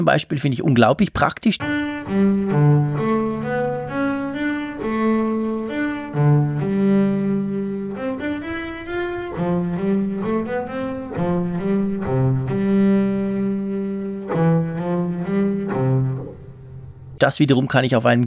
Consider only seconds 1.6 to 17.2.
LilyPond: \new Staff \with { instrumentName = "double bass" } { \time 4/4 \tempo 4 = 132 d'4 g4 d4 a4 | b4 cis'4 d'4 a4~ | a4 d'4 d4 g4~ | g2 c'8 d'8 e'4 |
f'4 f4 g4 a8 b8 | c'4 f4 g4 c4 | g1 | e4 f4 g4 c4 | }